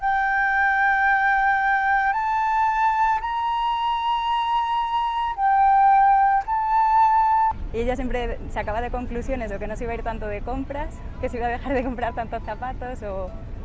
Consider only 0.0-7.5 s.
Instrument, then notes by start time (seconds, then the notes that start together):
flute
0.00 G5
2.12 A5
3.20 A#5
5.36 G5
6.45 A5